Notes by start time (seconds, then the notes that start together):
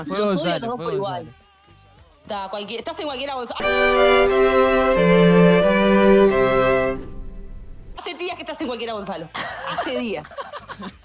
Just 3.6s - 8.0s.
3.60 B3 G4 D5 G5
3.95 F5
4.28 C4 C5 E5
4.95 F3 A4 D5
5.61 G3 G4 B4
6.29 C3 C5 E5